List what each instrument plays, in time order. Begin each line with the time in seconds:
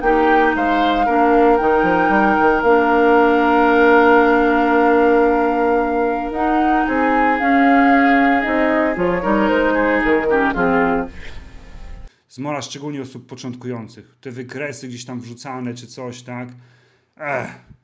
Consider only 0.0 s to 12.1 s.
0.00 bassoon A#3, clarinet D#4, oboe G4, flute G5
0.55 bassoon G#3, oboe C5, flute F5
1.05 bassoon A#3, clarinet D4, oboe A#4
1.56 bassoon D#3, clarinet D#4, flute G5
1.82 bassoon F3
2.09 bassoon G3
2.40 bassoon D#3
2.62 bassoon A#3, clarinet D4, flute F5
6.30 bassoon D#4, clarinet D#4, flute F#5
6.85 bassoon C4, oboe G#4, flute G#5
7.38 clarinet C#4, bassoon C#4, flute F5
8.41 bassoon C4, clarinet D#4, flute D#5
8.95 bassoon F3, clarinet F4, flute C#5
9.21 bassoon G3, clarinet D#4, oboe A#4
9.48 bassoon G#3, flute C5
9.73 oboe G#4
10.04 bassoon D#3, flute A#4
10.29 clarinet C#4, oboe G4
10.54 bassoon F3, clarinet C4, oboe F4, flute G#4